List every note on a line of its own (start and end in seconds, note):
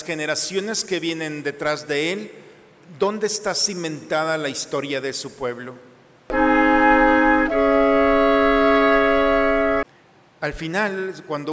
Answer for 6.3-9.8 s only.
6.30 7.48 C4
6.30 7.49 D#4
6.30 7.49 G#4
6.30 7.48 G#5
7.48 9.83 C#4
7.48 9.83 G#4
7.48 9.83 C#5
7.48 9.83 E5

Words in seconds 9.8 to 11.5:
Al final, cuando